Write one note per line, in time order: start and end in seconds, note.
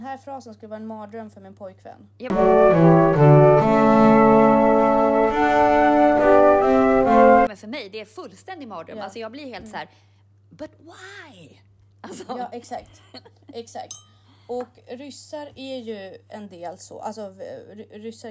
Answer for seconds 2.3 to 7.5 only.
2.30 2.71 F#3
2.30 2.72 A3
2.30 2.76 F#4
2.30 2.74 D5
2.71 3.15 E3
2.71 3.16 E4
2.71 3.15 G4
2.71 3.17 C#5
3.15 3.58 D3
3.15 3.60 F#4
3.15 6.18 A4
3.15 3.61 D5
3.60 5.30 A3
3.60 5.32 C#4
3.60 5.33 E5
5.30 6.16 D4
5.30 6.62 D4
5.30 6.19 F#5
6.19 6.62 B3
6.19 7.05 G4
6.19 6.61 D5
6.61 7.05 C4
6.61 7.47 C4
6.61 7.04 E5
7.04 7.47 A3
7.04 7.47 C5
7.04 7.47 F5